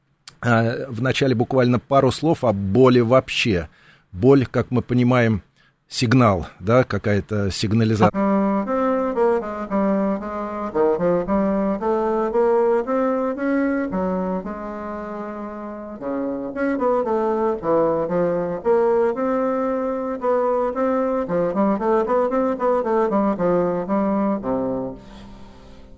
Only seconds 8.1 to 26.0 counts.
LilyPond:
\new Staff \with { instrumentName = "bassoon" } { \time 4/4 \tempo 4 = 114 g4 c'4 ais8 gis8 g4 | gis4 dis8 f8 g4 a4 | ais4 c'4 cis'4 fis4 | gis2. cis4 |
cis'8 b8 a4 e4 f4 | ais4 c'2 b4 | c'4 f8 g8 a8 b8 c'8 b8 | a8 g8 f4 g4 c4 | }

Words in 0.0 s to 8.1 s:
А, Вначале буквально пару слов о боли вообще. Боль, как мы понимаем, сигнал, да, какая-то сигнализация.